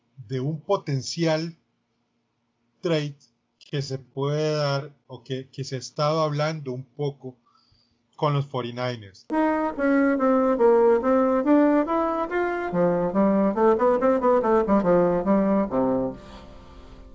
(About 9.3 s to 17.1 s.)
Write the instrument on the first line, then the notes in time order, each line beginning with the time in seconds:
bassoon
9.30 D#4
9.77 C#4
10.18 C4
10.57 A#3
11.01 C4
11.44 D4
11.86 E4
12.29 F4
12.72 F3
13.12 G3
13.54 A3
13.78 B3
14.00 C4
14.20 B3
14.42 A3
14.67 G3
14.82 F3
15.24 G3
15.70 C3